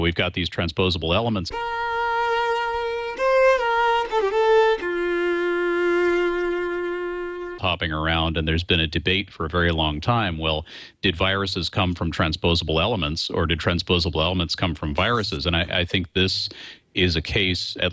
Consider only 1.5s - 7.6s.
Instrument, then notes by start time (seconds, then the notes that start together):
violin
1.52 A#4
3.17 C5
3.58 A#4
4.10 A4
4.20 G4
4.31 A4
4.81 F4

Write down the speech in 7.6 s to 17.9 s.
hopping around, and there's been a debate for a very long time. Well, did viruses come from transposable elements, or did transposable elements come from viruses? And I, I think this is a case, at